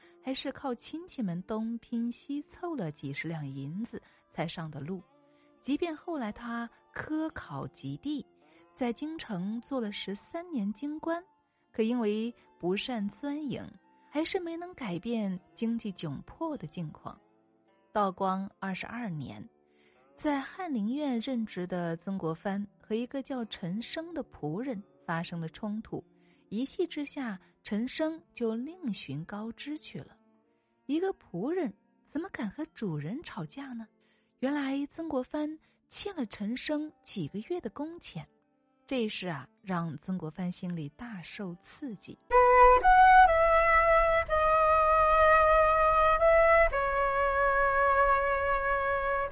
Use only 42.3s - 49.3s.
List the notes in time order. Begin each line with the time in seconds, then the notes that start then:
42.30 B4
42.81 F#5
43.26 E5
44.28 D#5
46.19 E5
46.71 C#5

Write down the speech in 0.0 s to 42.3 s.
还是靠亲戚们东拼西凑了几十两银子才上的路。即便后来他科考及第，在京城做了十三年京官，可因为不善钻营，还是没能改变经济窘迫的境况。道光二十二年，在翰林院任职的曾国藩和一个叫陈升的仆人发生了冲突，一气之下，陈升就另寻高枝去了。一个仆人怎么敢和主人吵架呢？原来曾国藩欠了陈升几个月的工钱，这事啊让曾国藩心里大受刺激。